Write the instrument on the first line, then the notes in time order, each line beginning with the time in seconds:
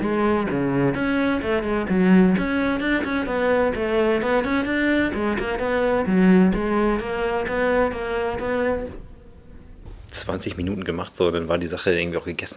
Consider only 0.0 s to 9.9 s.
cello
0.00 G#3
0.50 C#3
0.94 C#4
1.41 A3
1.63 G#3
1.89 F#3
2.37 C#4
2.80 D4
3.04 C#4
3.26 B3
3.75 A3
4.21 B3
4.44 C#4
4.65 D4
5.14 G#3
5.39 A#3
5.59 B3
6.06 F#3
6.54 G#3
6.99 A#3
7.47 B3
7.92 A#3
8.39 B3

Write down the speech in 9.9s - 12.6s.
20 Minuten gemacht, so, dann war die Sache irgendwie auch gegessen.